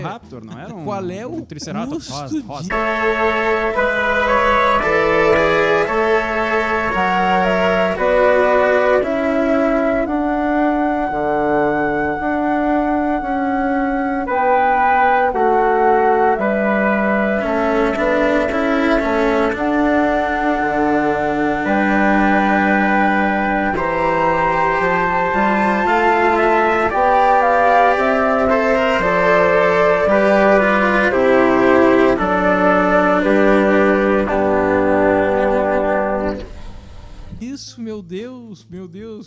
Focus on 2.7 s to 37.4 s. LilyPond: <<
  \new Staff \with { instrumentName = "flute" } { \time 4/4 \tempo 4 = 57 e''1 | fis''8 e''8 d''4 e''4 fis''4~ | fis''2. g''4 | fis''4 e''2. |
fis''2 g''2 | ais''4 a''2 g''8 f''8 | e''4 d''2 c''4 | d''4 b'4 g'2 | }
  \new Staff \with { instrumentName = "trumpet" } { \time 4/4 cis''4 b'8 cis''8 d''4 cis''4~ | cis''4 b'4 a'2~ | a'2. b'4 | fis'4 b'4 a'2~ |
a'2 b'2 | c''2 f''8 e''8 d''4~ | d''8 c''4. b'4 g'4 | a'4 g'4 d'2 | }
  \new Staff \with { instrumentName = "cello" } { \time 4/4 a'4 b'4 a'8 gis'8 a'4 | ais'4 fis'4 e'4 d'4~ | d'1~ | d'2 cis'8 d'8 e'8 cis'8 |
d'1 | g'4. f'4. g'4~ | g'8 a'16 ais'16 a'4 g'8 f'8 e'4 | d'2 b2 | }
  \new Staff \with { instrumentName = "bassoon" } { \time 4/4 a4 gis4 e4 a4 | fis4 b4 cis'4 d'4 | d4 d'4 cis'4 b4 | a4 g4 a8 b8 cis'8 a8 |
d'4 d4 g2 | e4 f8 g8 a4 b4 | c'4 f4 g4 c4 | fis4 g4 g,2 | }
>>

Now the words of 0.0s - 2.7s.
Raptor, não era um Qual é o Triceratops custo rosa, rosa.